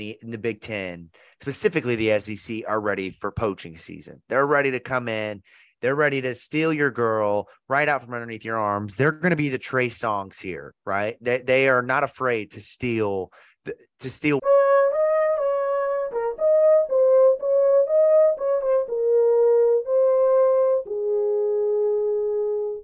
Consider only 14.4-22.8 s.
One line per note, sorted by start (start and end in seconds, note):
14.42 14.91 C#5
14.91 15.37 D#5
15.37 16.11 C#5
16.12 16.36 A#4
16.38 16.88 D#5
16.89 17.38 C5
17.39 17.86 C#5
17.86 18.36 D#5
18.37 18.61 C#5
18.61 18.86 C5
18.88 19.85 A#4
19.85 20.84 C5
20.86 22.83 G#4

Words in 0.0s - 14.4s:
the in the Big Ten, specifically the SEC, are ready for poaching season. They're ready to come in they're ready to steal your girl right out from underneath your arms. They're going to be the Trey Songz here, right? They, they are not afraid to steal to steal